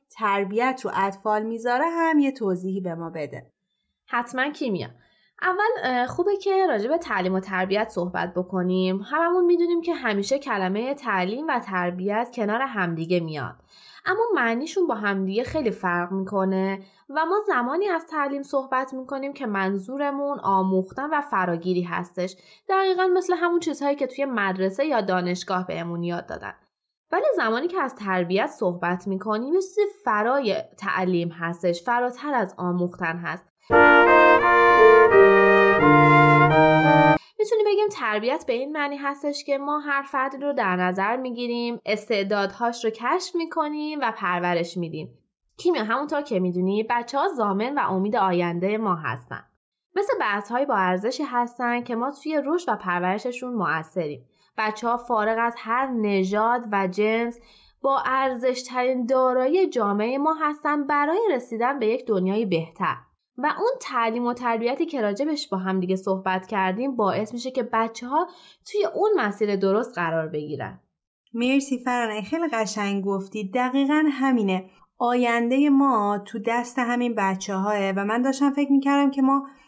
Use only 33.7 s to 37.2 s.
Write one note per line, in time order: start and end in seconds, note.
33.70 34.74 A#3
33.70 34.05 D4
33.70 34.40 F4
33.70 34.06 A#4
34.06 34.41 D#4
34.06 34.38 C5
34.38 35.10 F4
34.38 36.84 A#4
34.38 35.08 D5
34.76 35.11 A3
35.10 35.78 G3
35.10 35.79 G4
35.10 35.79 D#5
35.78 36.48 D3
35.78 36.50 F4
35.78 36.49 F5
36.48 37.17 D#3
36.48 36.82 D#4
36.48 37.17 G5
36.82 37.17 D4
36.82 37.17 D#5